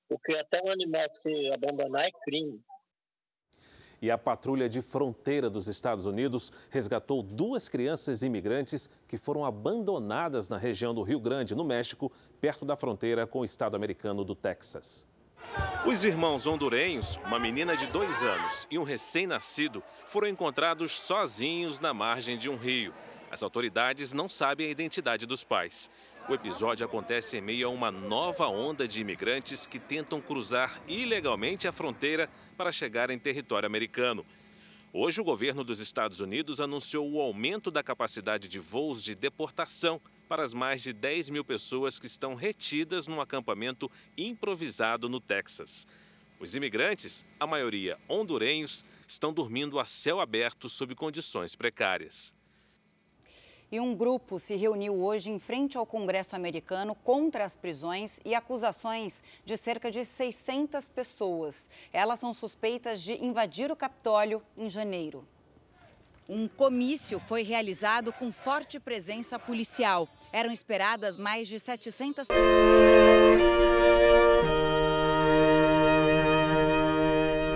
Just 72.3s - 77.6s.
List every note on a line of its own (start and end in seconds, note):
72.30 73.39 A3
72.30 74.40 F4
72.30 73.35 C5
72.30 73.35 D#5
73.38 74.42 A#3
73.38 77.56 A#4
73.38 74.43 D5
74.40 77.56 D#3
74.40 77.56 G4
74.40 77.56 D#5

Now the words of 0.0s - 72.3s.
porque até um animal que se abandonar é crime. E a patrulha de fronteira dos Estados Unidos resgatou duas crianças imigrantes que foram abandonadas na região do Rio Grande, no México, perto da fronteira com o estado americano do Texas. Os irmãos hondurenhos, uma menina de dois anos e um recém-nascido, foram encontrados sozinhos na margem de um rio. As autoridades não sabem a identidade dos pais. O episódio acontece em meio a uma nova onda de imigrantes que tentam cruzar ilegalmente a fronteira para chegar em território americano. Hoje, o governo dos Estados Unidos anunciou o aumento da capacidade de voos de deportação para as mais de 10 mil pessoas que estão retidas num acampamento improvisado no Texas. Os imigrantes, a maioria hondurenhos, estão dormindo a céu aberto sob condições precárias. E um grupo se reuniu hoje em frente ao Congresso americano contra as prisões e acusações de cerca de 600 pessoas. Elas são suspeitas de invadir o Capitólio em janeiro. Um comício foi realizado com forte presença policial. Eram esperadas mais de 700